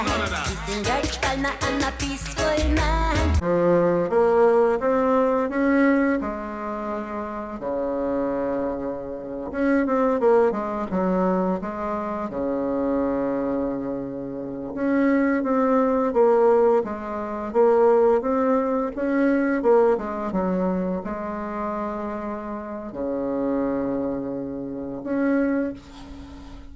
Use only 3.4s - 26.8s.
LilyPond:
\new Staff \with { instrumentName = "bassoon" } { \time 4/4 \tempo 4 = 86 f4 ais4 c'4 cis'4 | gis2 cis2~ | cis8. cis'8 c'8 ais8 gis8 fis4 gis16~ | gis8. cis2.~ cis16~ |
cis16 cis'4 c'4 ais4 gis8.~ | gis16 ais4 c'4 cis'4 ais8 gis16~ | gis16 fis4 gis2~ gis8. | cis2. cis'4 | }